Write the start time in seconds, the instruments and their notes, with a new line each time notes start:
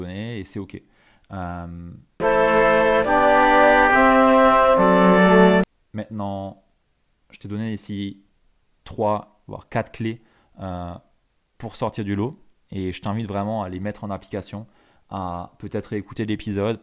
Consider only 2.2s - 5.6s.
2.20 cello A3, trombone E4, oboe A4, clarinet C5
3.03 cello B3, trombone D4, oboe G4, clarinet D5
3.91 cello C4, trombone C4, clarinet E5
4.76 cello F#3, oboe A4, clarinet D5
5.22 trombone A3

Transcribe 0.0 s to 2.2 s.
donné et c'est ok. Euh,